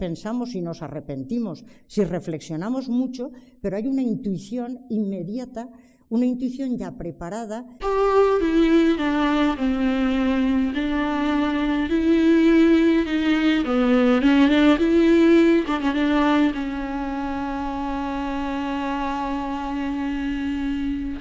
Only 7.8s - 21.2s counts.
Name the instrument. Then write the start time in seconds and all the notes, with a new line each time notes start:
viola
7.82 G4
8.40 E4
8.98 D4
9.56 C4
10.74 D4
11.89 E4
13.06 D#4
13.64 B3
14.21 C#4
14.48 D4
14.78 E4
15.66 D4
15.80 C#4
15.94 D4
16.54 C#4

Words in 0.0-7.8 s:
pensamos y nos arrepentimos si reflexionamos mucho, pero hay una intuición inmediata, una intuición ya preparada,